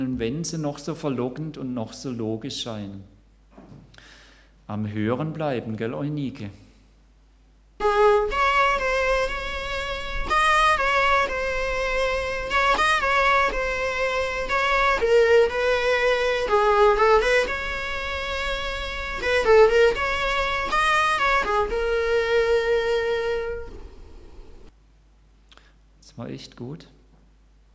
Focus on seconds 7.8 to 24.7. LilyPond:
\new Staff \with { instrumentName = "viola" } { \time 4/4 \tempo 4 = 121 gis'4 cis''4 c''4 cis''4~ | cis''4 dis''4 cis''4 c''4~ | c''4. cis''8 dis''8 cis''4 c''8~ | c''4. cis''4 ais'4 b'8~ |
b'4. gis'4 a'8 b'8 cis''8~ | cis''2. b'8 a'8 | ais'8 cis''4. dis''4 cis''8 gis'8 | ais'1 | }